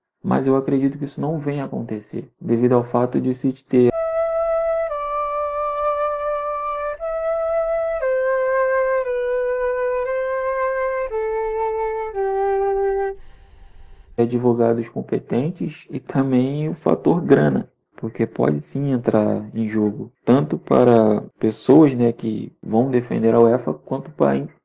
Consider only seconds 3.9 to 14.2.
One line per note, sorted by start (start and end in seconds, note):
3.90 4.89 E5
4.89 6.96 D5
6.98 8.01 E5
8.01 9.04 C5
9.04 10.05 B4
10.05 11.08 C5
11.09 12.12 A4
12.12 13.16 G4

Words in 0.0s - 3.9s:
Mas eu acredito que isso não venha acontecer, devido ao fato de o City ter